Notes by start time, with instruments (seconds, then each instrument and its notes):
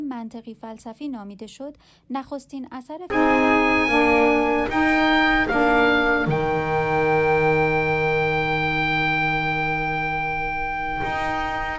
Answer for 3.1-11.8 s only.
3.10 double bass C4, saxophone D#4, trumpet G#4, oboe G#5
3.88 double bass A#3, saxophone D4, trumpet A#4
4.68 double bass D#4, saxophone D#4, oboe G5
5.47 double bass A#3, saxophone D4, oboe F5
6.26 double bass D#3, saxophone D#4, oboe G5
11.02 double bass D#4